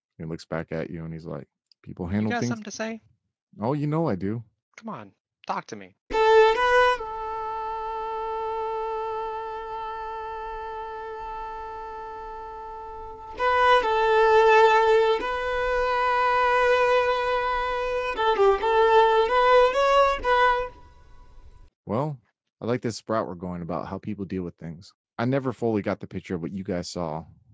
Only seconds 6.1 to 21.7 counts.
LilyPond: \new Staff \with { instrumentName = "violin" } { \time 4/4 \tempo 4 = 132 a'4 b'4 a'2~ | a'1~ | a'1~ | a'1 |
b'4 a'2. | b'1~ | b'2~ b'8 a'8 g'8 a'8~ | a'4 b'4 cis''4 b'4 | }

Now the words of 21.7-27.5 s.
Well, I like this sprout we're going about how people deal with things. I never fully got the picture of what you guys saw